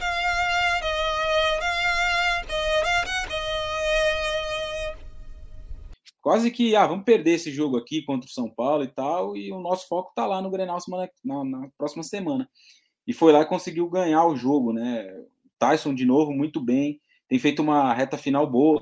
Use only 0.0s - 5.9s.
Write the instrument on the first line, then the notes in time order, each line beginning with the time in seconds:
violin
0.00 F5
0.81 D#5
1.60 F5
2.49 D#5
2.84 F5
3.05 F#5
3.29 D#5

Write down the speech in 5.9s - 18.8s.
Quase que, ah, vamos perder esse jogo aqui contra o São Paulo e tal, e o nosso foco está lá no Grenal semana, na, na próxima semana. E foi lá e conseguiu ganhar o jogo, né? Tyson de novo muito bem, tem feito uma reta final boa.